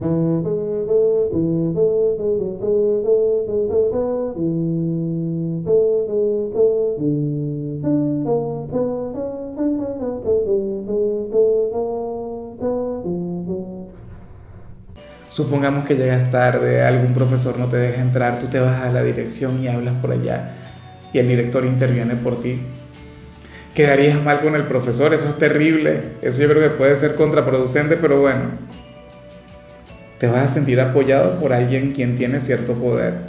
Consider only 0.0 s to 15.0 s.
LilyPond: \new Staff \with { instrumentName = "tuba" } { \time 4/4 \tempo 4 = 138 e4 gis4 a4 e4 | a4 gis8 fis8 gis4 a4 | gis8 a8 b4 e2~ | e4 a4 gis4 a4 |
d2 d'4 ais4 | b4 cis'4 d'8 cis'8 b8 a8 | g4 gis4 a4 ais4~ | ais4 b4 f4 fis4 | }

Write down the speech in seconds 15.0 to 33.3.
supongamos que llegas tarde, algún profesor no te deja entrar, tú te vas a la dirección y hablas por allá y el director interviene por ti. Quedarías mal con el profesor, eso es terrible, eso yo creo que puede ser contraproducente, pero bueno, te vas a sentir apoyado por alguien quien tiene cierto poder.